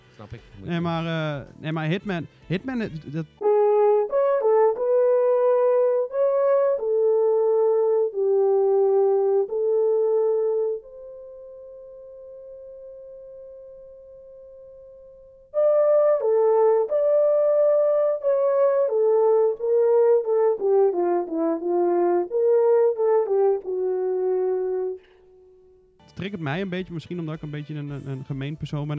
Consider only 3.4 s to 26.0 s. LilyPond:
\new Staff \with { instrumentName = "horn" } { \time 4/4 \tempo 4 = 89 gis'4 cis''8 a'8 b'2 | cis''4 a'2 g'4~ | g'4 a'2 c''4~ | c''1~ |
c''2 d''4 a'4 | d''2 cis''4 a'4 | ais'4 a'8 g'8 f'8 e'8 f'4 | ais'4 a'8 g'8 fis'2 | }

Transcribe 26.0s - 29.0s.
triggert mij een beetje. Misschien omdat ik een beetje een, een, een gemeen persoon ben.